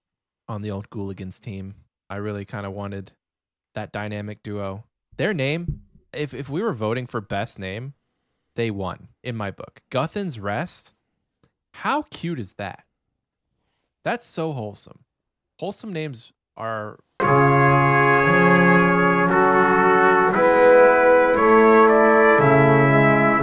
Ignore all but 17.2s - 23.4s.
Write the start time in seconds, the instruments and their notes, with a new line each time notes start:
17.20 double bass C#3, trombone F4, trumpet G#4 C#5
18.24 double bass F3, trombone C#4
19.29 double bass F#3, trumpet F#4 A4
20.32 double bass G#3, trombone B3, trumpet E4 B4
21.36 double bass A3, trombone A3, trumpet C#5
21.88 trumpet D5
22.39 double bass C#3, trumpet E5
22.89 trombone G#3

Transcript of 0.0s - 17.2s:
on the old Gooligans team. I really kind of wanted that dynamic duo. Their name, if if we were voting for best name, they won in my book. Guthix's Rest. How cute is that? That's so wholesome. Wholesome names are